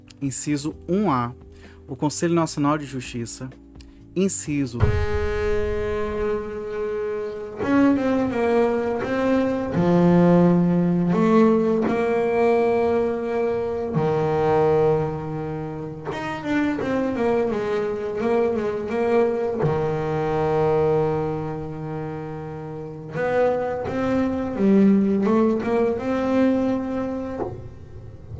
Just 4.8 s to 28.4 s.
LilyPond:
\new Staff \with { instrumentName = "double bass" } { \time 4/4 \tempo 4 = 85 gis1 | cis'8 c'8 ais4 c'4 f4~ | f4 a4 ais2~ | ais4 dis2. |
dis'8 d'8 c'8 ais8 gis4 ais8 gis8 | ais4 dis2.~ | dis2 b4 c'4 | g4 a8 ais8 c'2 | }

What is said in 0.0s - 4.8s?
inciso 1A, o Conselho Nacional de Justiça, inciso